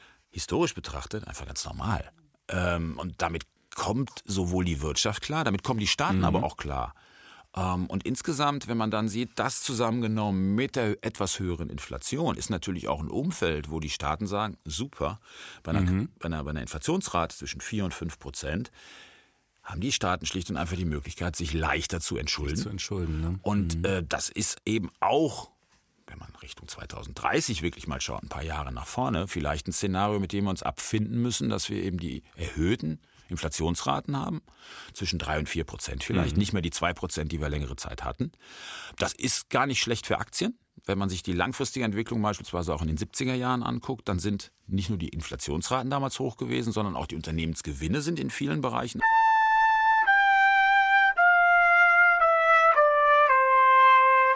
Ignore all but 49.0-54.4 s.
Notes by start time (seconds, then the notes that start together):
49.00 A5
50.06 G5
51.16 F5
52.20 E5
52.75 D5
53.28 C5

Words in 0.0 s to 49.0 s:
historisch betrachtet, einfach ganz normal. Ähm, und damit kommt sowohl die Wirtschaft klar, damit kommen die Staaten mhm. aber auch klar. Ähm, und insgesamt, wenn man dann sieht, das zusammengenommen mit der etwas höheren Inflation, ist natürlich auch ein Umfeld, wo die Staaten sagen, super, bei einer, mhm. bei einer, bei einer Inflationsrate zwischen 4 und 5 Prozent haben die Staaten schlicht und einfach die Möglichkeit, sich leichter zu entschulden. Zu entschulden ne? Und mhm. äh, das ist eben auch, wenn man Richtung 2030 wirklich mal schaut, ein paar Jahre nach vorne, vielleicht ein Szenario, mit dem wir uns abfinden müssen, dass wir eben die erhöhten Inflationsraten haben, zwischen drei und vier Prozent vielleicht, mhm. nicht mehr die zwei Prozent, die wir längere Zeit hatten. Das ist gar nicht schlecht für Aktien. Wenn man sich die langfristige Entwicklung beispielsweise auch in den 70er Jahren anguckt, dann sind nicht nur die Inflationsraten damals hoch gewesen, sondern auch die Unternehmensgewinne sind in vielen Bereichen